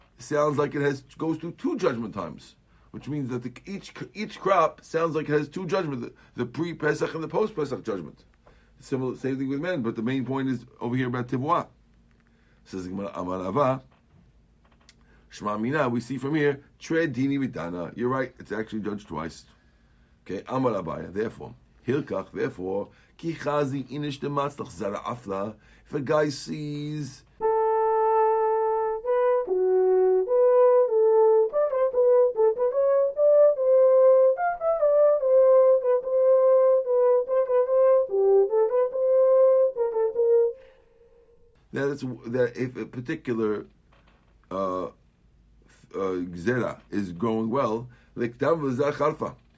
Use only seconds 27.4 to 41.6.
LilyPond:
\new Staff \with { instrumentName = "horn" } { \time 4/4 \tempo 4 = 146 a'1 | b'4 fis'2 b'4~ | b'8 a'4. d''8 c''8 b'4 | a'8 b'8 cis''4 d''4 c''4~ |
c''4 f''8 e''8 d''4 c''4~ | c''8 b'8 c''2 b'4 | c''8 b'8 c''4 g'4 a'8 b'8 | c''2 ais'8 a'8 ais'4 | }